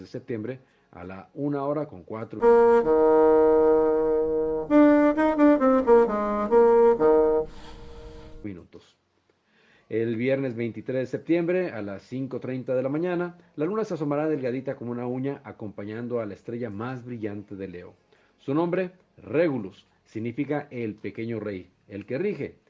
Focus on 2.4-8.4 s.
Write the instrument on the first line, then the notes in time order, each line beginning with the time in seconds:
bassoon
2.40 A#3
2.82 D#3
4.69 D4
5.16 D#4
5.36 D4
5.59 C4
5.86 A#3
6.06 G#3
6.49 A#3
6.98 D#3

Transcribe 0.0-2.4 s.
de septiembre a la 1 hora con 4